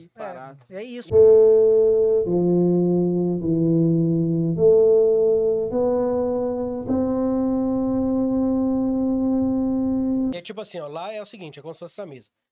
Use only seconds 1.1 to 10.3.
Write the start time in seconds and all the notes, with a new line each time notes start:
1.11 A3
2.25 F3
3.41 E3
4.56 A3
5.70 B3
6.87 C4